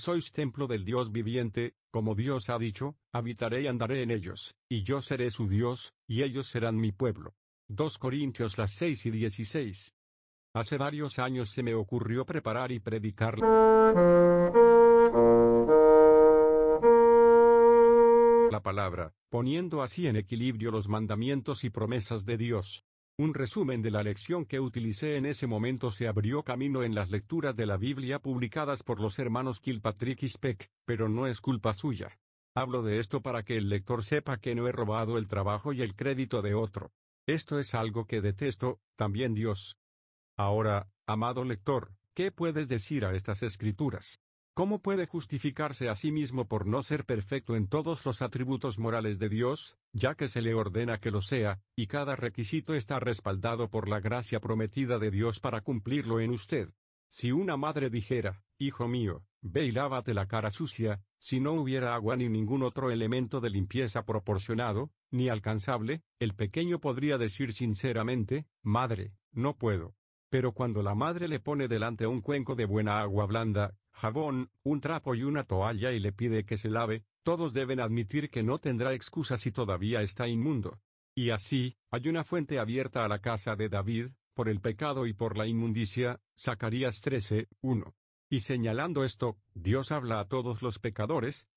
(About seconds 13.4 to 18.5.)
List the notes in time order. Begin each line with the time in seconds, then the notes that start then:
13.40 A3
13.93 F3
14.52 A#3
15.11 A#2
15.66 D#3
16.81 A#3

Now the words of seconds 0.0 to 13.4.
sois templo del Dios viviente, como Dios ha dicho, habitaré y andaré en ellos, y yo seré su Dios, y ellos serán mi pueblo. 2 Corintios las 6 y 16. Hace varios años se me ocurrió preparar y predicar